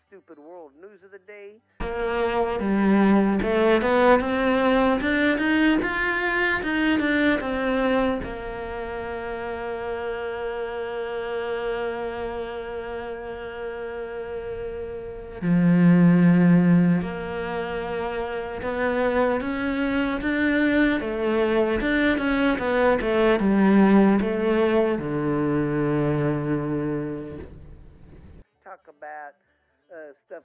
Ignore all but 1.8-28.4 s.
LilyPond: \new Staff \with { instrumentName = "cello" } { \time 4/4 \tempo 4 = 75 ais4 g4 a8 b8 c'4 | d'8 dis'8 f'4 dis'8 d'8 c'4 | ais1~ | ais1~ |
ais4 f2 ais4~ | ais4 b4 cis'4 d'4 | a4 d'8 cis'8 b8 a8 g4 | a4 d2. | }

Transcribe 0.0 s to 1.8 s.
stupid world news of the day,